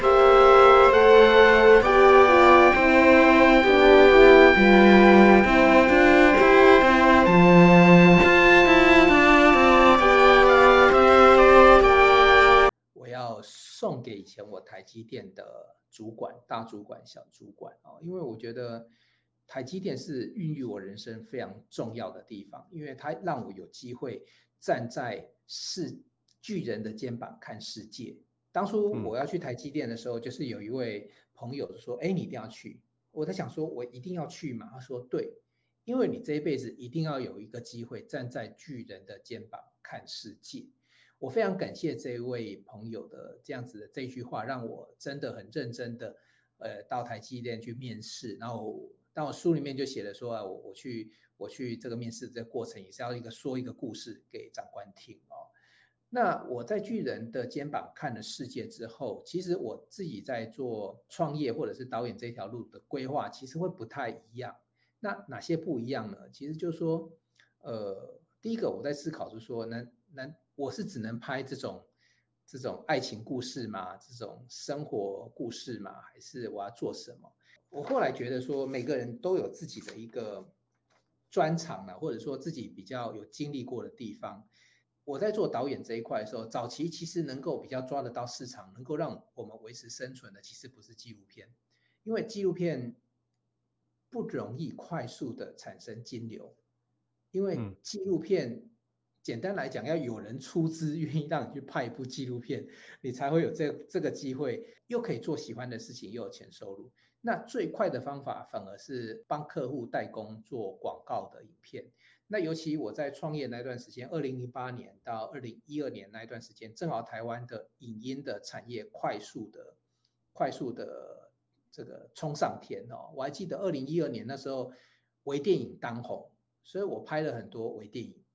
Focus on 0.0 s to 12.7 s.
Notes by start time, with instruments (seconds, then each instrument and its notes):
0.00 cello A#3, horn G4, viola C5, oboe E5
0.90 cello A3, horn A4, oboe F#5
1.80 cello B3, horn G4, viola D5, oboe G5
2.27 horn F4
2.74 cello C4, horn E4, viola C5
3.63 cello B3, horn D4, viola G4
4.10 horn E4
4.55 cello G3, horn F4, viola B4
5.44 cello C4, horn E4, viola C5
5.87 cello D4, horn F4
6.36 cello E4, horn G4
6.81 cello C4, horn E4
7.25 cello F3, horn F4, oboe A5
8.23 cello F4
8.65 cello E4
9.09 cello D4, viola D5
9.54 cello C4
9.99 cello B3, horn G4, oboe G5
10.48 oboe F5
10.89 cello C4, viola C5, oboe E5
11.37 oboe D5
11.80 cello A#3, viola D5, oboe G5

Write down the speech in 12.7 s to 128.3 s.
我要送给以前我台积电的主管、大主管、小主管啊，因为我觉得台积电是孕育我人生非常重要的地方，因为它让我有机会站在世。巨人的肩膀看世界。当初我要去台积电的时候，嗯、就是有一位朋友说：“哎，你一定要去。”我在想说：“我一定要去嘛？”他说：“对，因为你这一辈子一定要有一个机会站在巨人的肩膀看世界。”我非常感谢这位朋友的这样子的这句话，让我真的很认真的呃到台积电去面试。然后，当我书里面就写了说啊，我我去我去这个面试这个过程也是要一个说一个故事给长官听哦。那我在巨人的肩膀看了世界之后，其实我自己在做创业或者是导演这条路的规划，其实会不太一样。那哪些不一样呢？其实就是说，呃，第一个我在思考就是说，那那我是只能拍这种这种爱情故事吗？这种生活故事吗？还是我要做什么？我后来觉得说，每个人都有自己的一个专长啊，或者说自己比较有经历过的地方。我在做导演这一块的时候，早期其实能够比较抓得到市场，能够让我们维持生存的，其实不是纪录片，因为纪录片不容易快速的产生金流，因为纪录片。简单来讲，要有人出资愿意让你去拍一部纪录片，你才会有这这个机会，又可以做喜欢的事情，又有钱收入。那最快的方法反而是帮客户代工做广告的影片。那尤其我在创业那段时间，二零零八年到二零一二年那一段时间，正好台湾的影音的产业快速的、快速的这个冲上天哦。我还记得二零一二年那时候微电影当红，所以我拍了很多微电影。